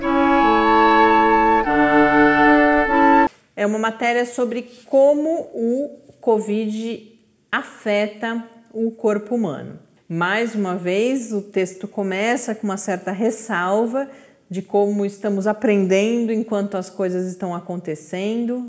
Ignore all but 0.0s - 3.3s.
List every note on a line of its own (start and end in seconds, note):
0.00 0.42 C#4
0.00 1.63 E4
0.00 1.64 C#5
0.00 0.62 G#5
0.42 1.64 A3
0.62 1.63 A5
1.63 2.45 D3
1.63 2.86 D4
1.63 3.27 A4
1.63 2.86 F#5
2.45 2.86 D4
2.86 3.27 C#4
2.86 3.27 E4
2.86 3.27 A5